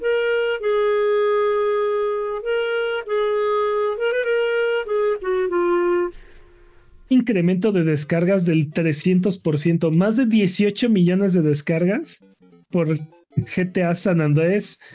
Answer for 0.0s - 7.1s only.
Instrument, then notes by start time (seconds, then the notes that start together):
clarinet
0.00 A#4
0.60 G#4
2.42 A#4
3.06 G#4
3.97 A#4
4.12 B4
4.24 A#4
4.86 G#4
5.21 F#4
5.48 F4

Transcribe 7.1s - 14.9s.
incremento de descargas del 300%, más de 18 millones de descargas por GTA San Andrés,